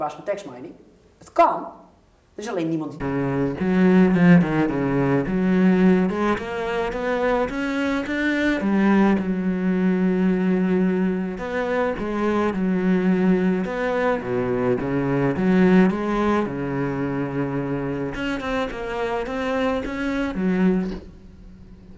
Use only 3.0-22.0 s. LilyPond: \new Staff \with { instrumentName = "cello" } { \time 4/4 \tempo 4 = 107 cis4 fis4 f8 dis8 cis4 | fis4. gis8 ais4 b4 | cis'4 d'4 g4 fis4~ | fis2. b4 |
gis4 fis2 b4 | b,4 cis4 fis4 gis4 | cis2. cis'8 c'8 | ais4 c'4 cis'4 fis4 | }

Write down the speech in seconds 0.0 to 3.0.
basis van tekstmining? Het kan, er is alleen niemand die